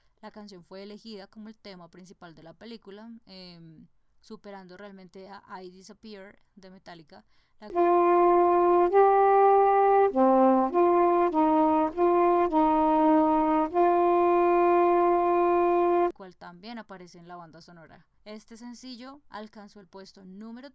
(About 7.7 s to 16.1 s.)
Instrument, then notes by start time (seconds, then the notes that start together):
saxophone
7.70 F4
8.89 G4
10.10 C4
10.70 F4
11.29 D#4
11.92 F4
12.48 D#4
13.69 F4